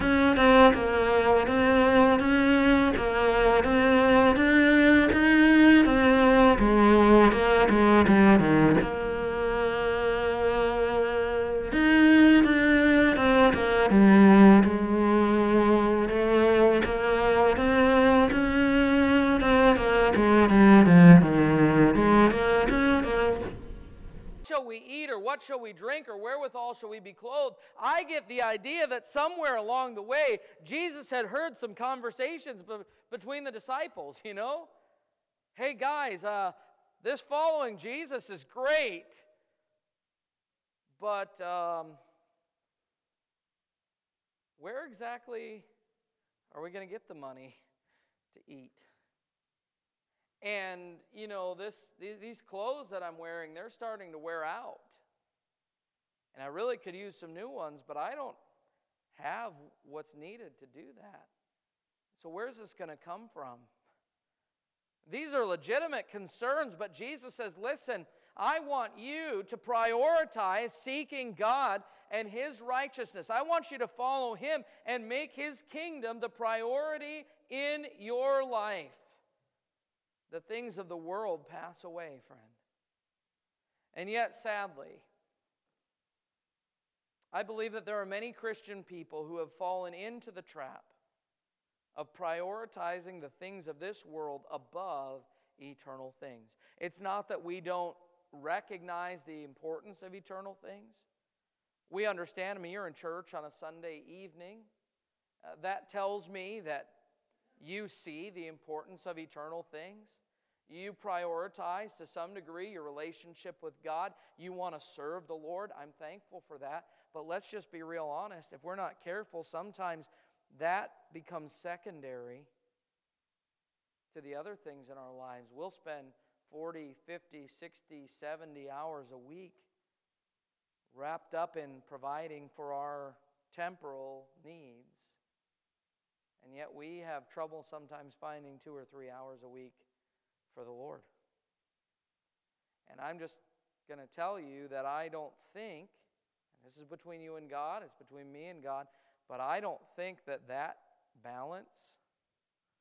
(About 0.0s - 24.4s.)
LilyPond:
\new Staff \with { instrumentName = "cello" } { \time 4/4 \tempo 4 = 82 cis'8 c'8 ais4 c'4 cis'4 | ais4 c'4 d'4 dis'4 | c'4 gis4 ais8 gis8 g8 dis8 | ais1 |
dis'4 d'4 c'8 ais8 g4 | gis2 a4 ais4 | c'4 cis'4. c'8 ais8 gis8 | g8 f8 dis4 gis8 ais8 cis'8 ais8 | }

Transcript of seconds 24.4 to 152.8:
shall we eat, or what shall we drink, or wherewithal shall we be clothed? I get the idea that somewhere along the way, Jesus had heard some conversations be- between the disciples, you know? Hey, guys, uh, this following Jesus is great, but um, where exactly are we going to get the money to eat? And, you know, this, these clothes that I'm wearing, they're starting to wear out. And I really could use some new ones, but I don't have what's needed to do that. So, where's this going to come from? These are legitimate concerns, but Jesus says, listen, I want you to prioritize seeking God and His righteousness. I want you to follow Him and make His kingdom the priority in your life. The things of the world pass away, friend. And yet, sadly, I believe that there are many Christian people who have fallen into the trap of prioritizing the things of this world above eternal things. It's not that we don't recognize the importance of eternal things. We understand, I mean, you're in church on a Sunday evening. Uh, that tells me that you see the importance of eternal things. You prioritize to some degree your relationship with God. You want to serve the Lord. I'm thankful for that. But let's just be real honest. If we're not careful, sometimes that becomes secondary to the other things in our lives. We'll spend 40, 50, 60, 70 hours a week wrapped up in providing for our temporal needs. And yet we have trouble sometimes finding two or three hours a week for the Lord. And I'm just going to tell you that I don't think, and this is between you and God, it's between me and God, but I don't think that that balance